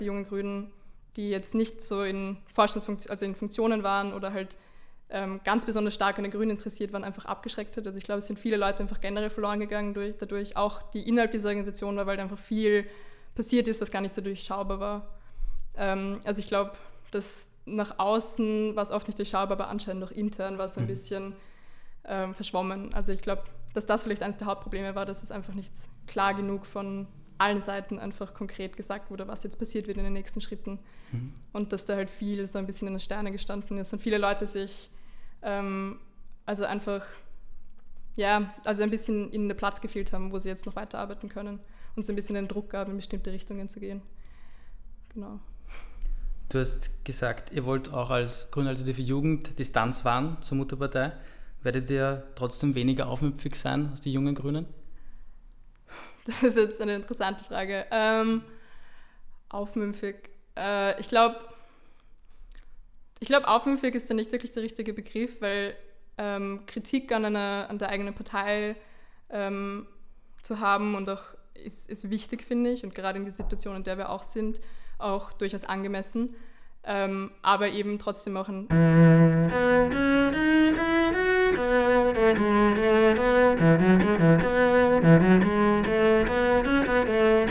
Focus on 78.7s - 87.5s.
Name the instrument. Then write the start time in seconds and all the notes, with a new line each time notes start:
cello
78.70 E3
79.51 B3
79.92 C#4
80.33 D#4
80.76 E4
81.13 F#4
81.56 B3
82.15 A3
82.37 G#3
82.76 A3
83.16 B3
83.59 E3
83.79 F#3
84.02 G#3
84.19 E3
84.41 B3
85.02 E3
85.20 F#3
85.43 G#3
85.86 A3
86.27 B3
86.65 C#4
86.85 B3
87.06 A3